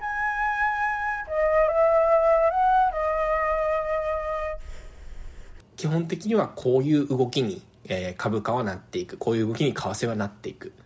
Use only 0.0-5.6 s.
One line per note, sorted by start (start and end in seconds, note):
0.00 1.26 G#5
1.27 1.68 D#5
1.68 2.50 E5
2.50 2.91 F#5
2.91 4.59 D#5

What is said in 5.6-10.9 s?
基本的にはこういう動きに、えー、株価はなっていく。こういう動きに為替はなっていく。